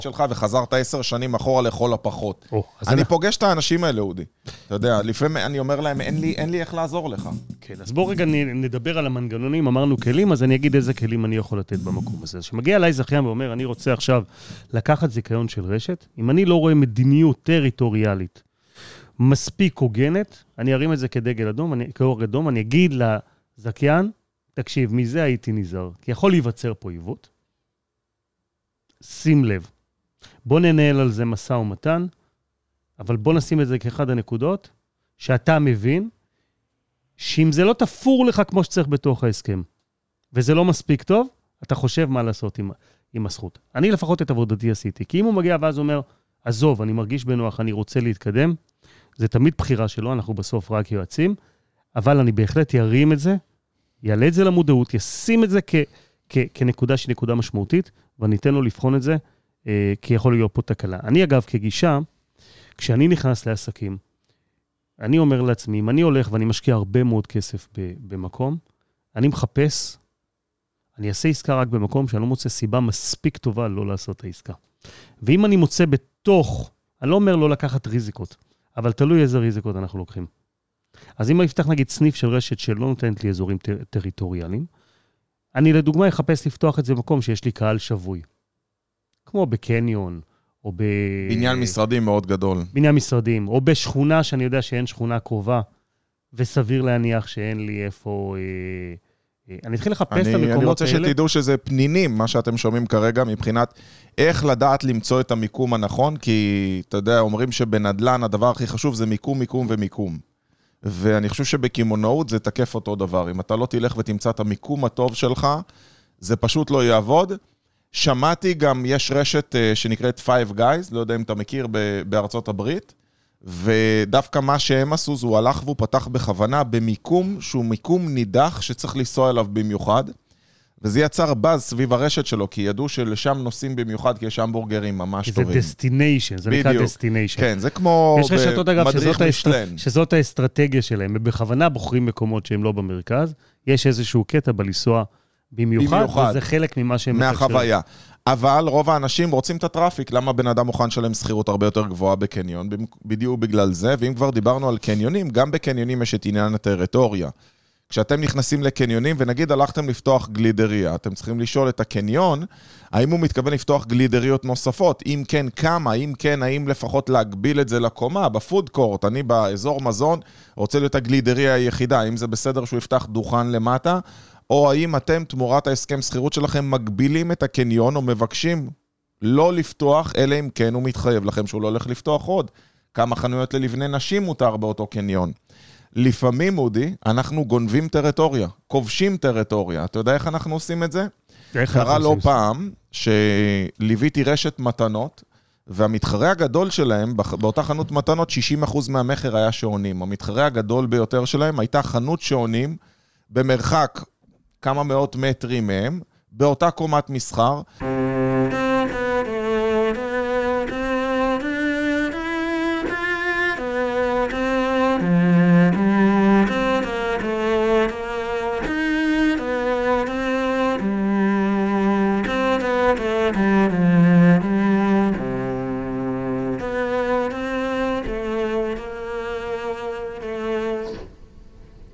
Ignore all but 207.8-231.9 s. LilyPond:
\new Staff \with { instrumentName = "cello" } { \time 4/4 \tempo 4 = 83 c4 c'8 b8 a4 b4 | c'4 d'4 e'4 f'4 | b4 c'4 f4 g4 | c'8 ais8 a4 ais4 dis'4 |
b4 c'4 g2 | c'8 b8 a8 g8 f4 g4 | c2 b4 c'4 | a4 ais2 a4 | }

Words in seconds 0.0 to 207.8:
שלך, וחזרת עשר שנים אחורה לכל הפחות. אז אני אנחנו- פוגש את האנשים האלה, אודי. אתה יודע, לפעמים אני אומר להם, אין לי, אין לי איך לעזור לך. כן, אז בואו רגע נדבר על המנגנונים, אמרנו כלים, אז אני אגיד איזה כלים אני יכול לתת במקום הזה. אז כשמגיע אליי זכיין ואומר, אני רוצה עכשיו לקחת זיכיון של רשת, אם אני לא רואה מדיניות טריטוריאלית מספיק הוגנת, אני ארים את זה כדגל אדום, אני, כאור אדום, אני אגיד לזכיין, תקשיב, מזה הייתי נזהר, כי יכול להיווצר פה עיוות. שים לב, בוא ננהל על זה משא ומתן, אבל בוא נשים את זה כאחד הנקודות, שאתה מבין שאם זה לא תפור לך כמו שצריך בתוך ההסכם, וזה לא מספיק טוב, אתה חושב מה לעשות עם, עם הזכות. אני לפחות את עבודתי עשיתי, כי אם הוא מגיע ואז אומר, עזוב, אני מרגיש בנוח, אני רוצה להתקדם, זה תמיד בחירה שלו, אנחנו בסוף רק יועצים, אבל אני בהחלט ירים את זה, יעלה את זה למודעות, ישים את זה כ, כ, כנקודה שהיא נקודה משמעותית, ואני אתן לו לבחון את זה, אה, כי יכול להיות פה תקלה. אני אגב, כגישה, כשאני נכנס לעסקים, אני אומר לעצמי, אם אני הולך ואני משקיע הרבה מאוד כסף ב- במקום, אני מחפש, אני אעשה עסקה רק במקום שאני לא מוצא סיבה מספיק טובה לא לעשות את העסקה. ואם אני מוצא בתוך, אני לא אומר לא לקחת ריזיקות, אבל תלוי איזה ריזיקות אנחנו לוקחים. אז אם אני אפתח נגיד סניף של רשת שלא נותנת לי אזורים טר- טריטוריאליים, אני לדוגמה אחפש לפתוח את זה במקום שיש לי קהל שבוי. כמו בקניון, או ב... עניין משרדים מאוד גדול. בניין משרדים, או בשכונה שאני יודע שאין שכונה קרובה, וסביר להניח שאין לי איפה... אה, אני אתחיל לחפש את אני, המקומות אני רוצה האלה. שתדעו שזה פנינים, מה שאתם שומעים כרגע, מבחינת איך לדעת למצוא את המיקום הנכון, כי אתה יודע, אומרים שבנדל"ן הדבר הכי חשוב זה מיקום, מיקום ומיקום. ואני חושב שבקמעונאות זה תקף אותו דבר. אם אתה לא תלך ותמצא את המיקום הטוב שלך, זה פשוט לא יעבוד. שמעתי גם, יש רשת אה, שנקראת Five Guys, לא יודע אם אתה מכיר, בארצות הברית, ודווקא מה שהם עשו, זה הוא הלך והוא פתח בכוונה במיקום שהוא מיקום נידח שצריך לנסוע אליו במיוחד, וזה יצר באז סביב הרשת שלו, כי ידעו שלשם נוסעים במיוחד, כי יש המבורגרים ממש זה טובים. destination, זה נקרא. destination. כן, זה כמו יש רשתות, אגב, שזאת, האסטר... שזאת האסטרטגיה שלהם, הם בכוונה בוחרים מקומות שהם לא במרכז. יש איזשהו קטע בלנסוע במיוחד, במיוחד. וזה חלק ממה שהם... מהחוויה. אבל רוב האנשים רוצים את הטראפיק, למה בן אדם מוכן לשלם שכירות הרבה יותר גבוהה בקניון? בדיוק בגלל זה, ואם כבר דיברנו על קניונים, גם בקניונים יש את עניין הטריטוריה. כשאתם נכנסים לקניונים, ונגיד הלכתם לפתוח גלידריה, אתם צריכים לשאול את הקניון, האם הוא מתכוון לפתוח גלידריות נוספות? אם כן, כמה? אם כן, האם לפחות להגביל את זה לקומה? בפוד קורט, אני באזור מזון, רוצה להיות הגלידריה היחידה, האם זה בסדר שהוא יפתח דוכן למטה? או האם אתם, תמורת ההסכם שכירות שלכם, מגבילים את הקניון או מבקשים לא לפתוח, אלא אם כן הוא מתחייב לכם שהוא לא הולך לפתוח עוד. כמה חנויות ללבני נשים מותר באותו קניון. לפעמים, אודי, אנחנו גונבים טריטוריה, כובשים טריטוריה. אתה יודע איך אנחנו עושים את זה? איך קרה לא עושים? פעם שליוויתי רשת מתנות, והמתחרה הגדול שלהם, באותה חנות מתנות, 60% מהמכר היה שעונים. המתחרה הגדול ביותר שלהם הייתה חנות שעונים במרחק כמה מאות מטרים מהם, באותה קומת מסחר,